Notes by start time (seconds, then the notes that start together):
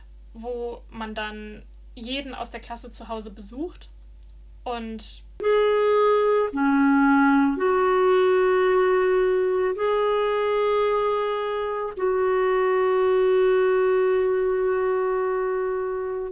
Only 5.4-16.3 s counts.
5.40 G#4
6.53 C#4
7.56 F#4
9.75 G#4
11.97 F#4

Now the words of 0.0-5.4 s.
wo man dann jeden aus der Klasse zu Hause besucht und